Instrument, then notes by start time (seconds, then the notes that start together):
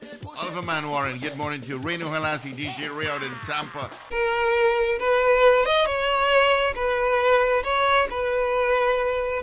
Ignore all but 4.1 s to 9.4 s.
violin
4.10 A#4
4.99 B4
5.65 D#5
5.85 C#5
6.75 B4
7.63 C#5
8.10 B4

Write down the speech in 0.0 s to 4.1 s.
Oliver Man Warren, good morning to you. Reno Halasi, DJ out in Tampa.